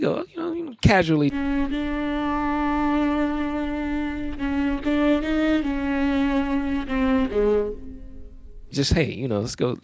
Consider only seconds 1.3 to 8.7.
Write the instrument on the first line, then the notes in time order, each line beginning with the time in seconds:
viola
1.30 C#4
1.70 D4
4.38 C#4
4.84 D4
5.22 D#4
5.62 C#4
6.87 C4
7.31 G#3